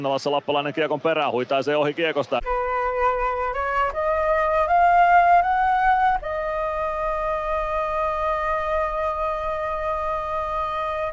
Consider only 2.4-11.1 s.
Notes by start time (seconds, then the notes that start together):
2.44 B4
3.53 C#5
3.93 D#5
4.67 F5
5.42 F#5
6.21 D#5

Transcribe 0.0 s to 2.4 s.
Lassa Lappalainen kiekon perään. Huitaisee ohi kiekosta.